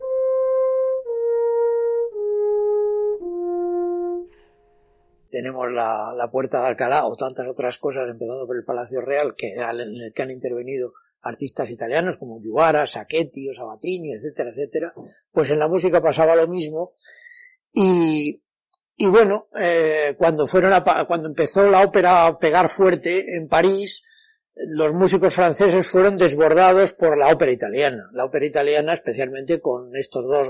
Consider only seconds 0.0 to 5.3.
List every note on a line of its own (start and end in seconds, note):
0.00 1.05 C5
1.05 2.11 A#4
2.11 3.19 G#4
3.20 4.27 F4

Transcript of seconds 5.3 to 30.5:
tenemos la, Puerta de Alcalá o tantas otras cosas, empezando por el Palacio Real, que, en el que han intervenido artistas italianos como Giuara, Sacchetti o Sabatini, etcétera, etcétera, pues en la música pasaba lo mismo y, y bueno, eh, cuando fueron a, cuando empezó la ópera a pegar fuerte en París, los músicos franceses fueron desbordados por la ópera italiana. La ópera italiana, especialmente con estos dos